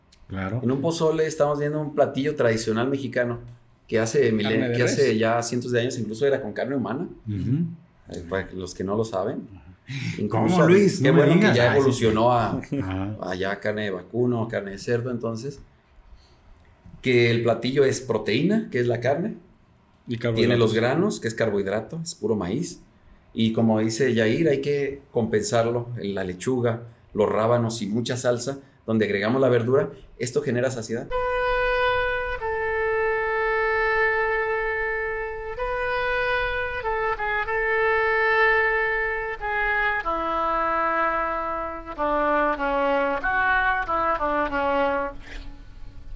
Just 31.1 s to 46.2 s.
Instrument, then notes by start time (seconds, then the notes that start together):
oboe
31.10 B4
32.40 A4
35.57 B4
36.83 A4
37.17 G#4
37.46 A4
39.39 G#4
40.03 E4
41.97 D4
42.57 C#4
43.22 F#4
43.86 E4
44.18 D4
44.49 C#4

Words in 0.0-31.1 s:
Claro. En un pozole estamos viendo un platillo tradicional mexicano que hace, que hace ya cientos de años incluso era con carne humana. Para los que no lo saben. ¿Cómo, Luis? Qué bueno que ya evolucionó a, ya carne de vacuno, carne de cerdo, entonces. Que el platillo es proteína, que es la carne. Y Tiene los granos, que es carbohidrato, es puro maíz. Y como dice Yair, hay que compensarlo en la lechuga, los rábanos y mucha salsa, donde agregamos la verdura. Esto genera saciedad.